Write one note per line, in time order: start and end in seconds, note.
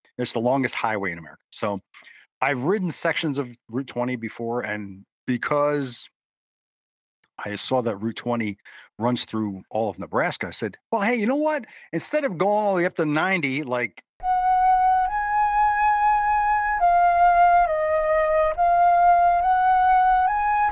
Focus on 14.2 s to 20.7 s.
14.20 15.07 F#5
15.07 16.80 G#5
16.80 17.66 F5
17.66 18.53 D#5
18.56 19.41 F5
19.41 20.27 F#5
20.27 20.70 G#5